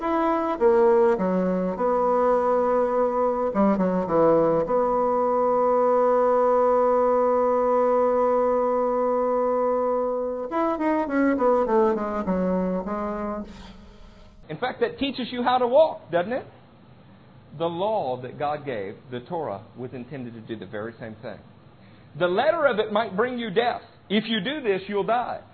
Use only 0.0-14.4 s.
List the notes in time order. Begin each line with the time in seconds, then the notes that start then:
0.00 E4
0.59 A#3
1.18 F#3
1.76 B3
3.53 G3
3.77 F#3
4.06 E3
4.65 B3
10.50 E4
10.78 D#4
11.07 C#4
11.36 B3
11.66 A3
11.94 G#3
12.25 F#3
12.85 G#3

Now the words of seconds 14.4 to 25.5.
In fact, that teaches you how to walk, doesn't it? The law that God gave, the Torah, was intended to do the very same thing. The letter of it might bring you death. If you do this, you'll die.